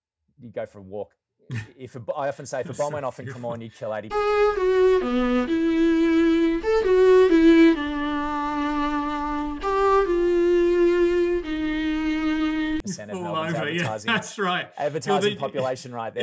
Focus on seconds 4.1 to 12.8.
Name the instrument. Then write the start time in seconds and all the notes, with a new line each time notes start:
viola
4.10 G#4
4.56 F#4
5.01 B3
5.47 E4
6.63 A4
6.84 F#4
7.29 E4
7.75 D4
9.62 G4
10.05 F4
11.43 D#4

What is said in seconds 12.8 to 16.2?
percent of Melbourne's over, yeah, advertising that's right. advertising the- population right there.